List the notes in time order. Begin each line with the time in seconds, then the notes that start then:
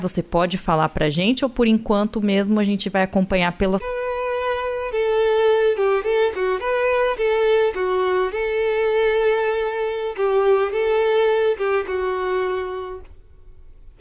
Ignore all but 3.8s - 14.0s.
3.80 B4
4.92 A4
5.77 G4
6.04 A4
6.35 F#4
6.60 B4
7.17 A4
7.75 F#4
8.31 A4
10.16 G4
10.72 A4
11.57 G4
11.87 F#4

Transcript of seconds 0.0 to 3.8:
Você pode falar para a gente ou por enquanto mesmo a gente vai acompanhar pelas